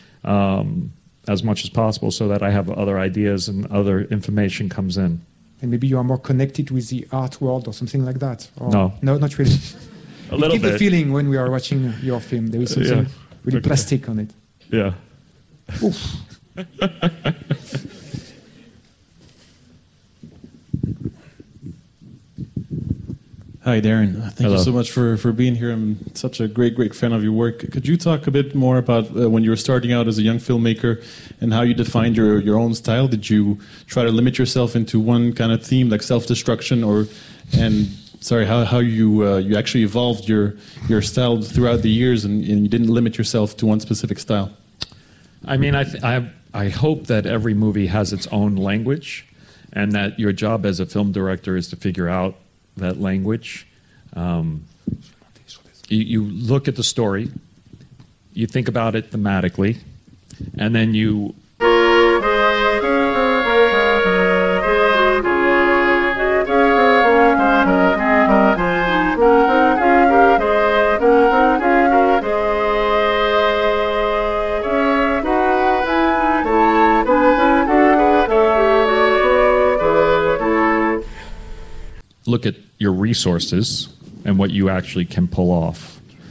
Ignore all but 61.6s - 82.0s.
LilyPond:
<<
  \new Staff \with { instrumentName = "flute" } { \time 4/4 \tempo 4 = 99 cis''4 dis''4 f''2 | dis''2 cis''4. dis''8 | f''2 dis''4. gis''8~ | gis''8 fis''4 f''4 dis''4 fis''8~ |
fis''8 f''4 dis''2~ dis''8~ | dis''4. e''4 fis''4 gis''8~ | gis''8 a''4 gis''4 fis''4 e''8~ | e''8 d''2~ d''16 cis''4~ cis''16 | }
  \new Staff \with { instrumentName = "oboe" } { \time 4/4 ais'4 c''4 cis''2~ | cis''4 c''4 gis'2 | cis''4. c''8 ais'8 gis'8 ais'8 c''8~ | c''8 ais'4 gis'8 ais'8 c''4 ais'8~ |
ais'8 gis'8 ais'8 c''2~ c''8~ | c''4. cis''4 b'4.~ | b'8 cis''4 b'4 a'8 b'8 cis''8~ | cis''2 b'4 a'4 | }
  \new Staff \with { instrumentName = "clarinet" } { \time 4/4 f'4 gis'2 ais'4~ | ais'4 gis'8 fis'8 f'4. fis'8 | gis'4 cis'4. c'4 f'8 | dis'8 cis'8 dis'8 f'8 g'8 gis'4 cis'8 |
dis'8 f'8 fis'8 gis'2~ gis'8~ | gis'2~ gis'8 fis'4 e'8 | dis'8 e'4 d'8 e'8 fis'8 gis'8 a'8 | g'8 fis'4. gis'4 e'4 | }
  \new Staff \with { instrumentName = "bassoon" } { \time 4/4 ais4 gis4 cis'8 c'8 ais8 gis8 | fis4 gis4 cis2 | cis'8 c'8 ais8 gis8 fis8 gis8 g8 f8~ | f8 ais8 c'8 cis'4 gis4 ais8 |
c'8 cis'4 gis2~ gis8~ | gis4. cis'4 dis'4 e'8~ | e'8 a4 b8 cis'8 d'4 a8~ | a4 b4 e4 a4 | }
>>